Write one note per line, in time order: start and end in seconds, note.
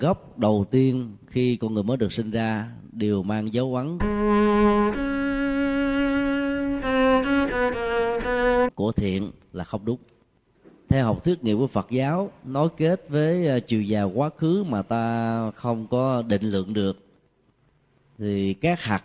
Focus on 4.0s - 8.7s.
4.00 4.93 G#3
4.94 6.81 C#4
6.82 7.23 C4
7.23 7.47 C#4
7.51 7.72 B3
7.72 8.19 A#3
8.24 8.69 B3